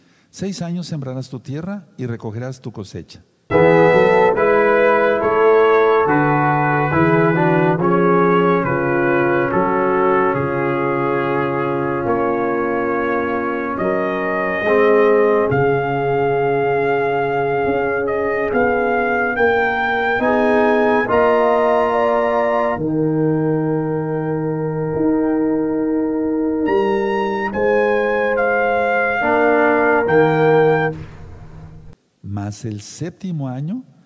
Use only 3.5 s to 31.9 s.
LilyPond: <<
  \new Staff \with { instrumentName = "trumpet" } { \time 4/4 \tempo 4 = 70 e''4 b'4 cis''4 b'4~ | b'4 cis''4 b'4 a'4 | gis'2 cis''2 | dis''2 f''2~ |
f''4 dis''8 f''4 g''4 gis''8~ | gis''8 ais''2 g''4.~ | g''2. ais''4 | gis''4 f''2 g''4 | }
  \new Staff \with { instrumentName = "horn" } { \time 4/4 gis'8 a'8 b'4 a'2 | gis'8 fis'8 gis'4 f'4 fis'4 | f'1 | ais'4 gis'2.~ |
gis'2~ gis'8 ais'4 gis'8~ | gis'8 dis''4 d''4 ais'4.~ | ais'1 | c''2 ais'2 | }
  \new Staff \with { instrumentName = "trombone" } { \time 4/4 b4 e'2 fis'4 | e'8 d'8 cis'2.~ | cis'1~ | cis'4 c'4 cis'2~ |
cis'2.~ cis'8 dis'8~ | dis'8 f'2 dis'4.~ | dis'1~ | dis'2 d'4 ais4 | }
  \new Staff \with { instrumentName = "tuba" } { \time 4/4 e8 fis8 gis4 a4 d4 | e4 f4 cis4 fis4 | cis2 ais2 | fis4 gis4 cis2~ |
cis8 cis'4 b4 ais4 b8~ | b8 ais2 dis4.~ | dis4 dis'2 g4 | gis2 ais4 dis4 | }
>>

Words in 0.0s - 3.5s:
seis años sembrarás tu tierra y recogerás tu cosecha,